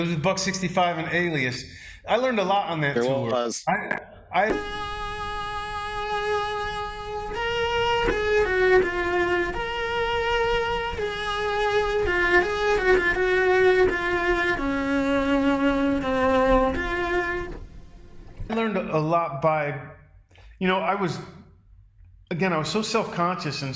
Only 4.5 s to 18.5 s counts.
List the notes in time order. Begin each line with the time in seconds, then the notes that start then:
4.50 G#4
7.35 A#4
8.09 G#4
8.45 F#4
8.82 F4
9.53 A#4
10.98 G#4
12.06 F4
12.42 G#4
12.78 F#4
12.96 F4
13.15 F#4
13.89 F4
14.57 C#4
16.02 C4
16.75 F4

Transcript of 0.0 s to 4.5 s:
was with Buck 65 and Alias. I learned a lot on that There tour. was. I, I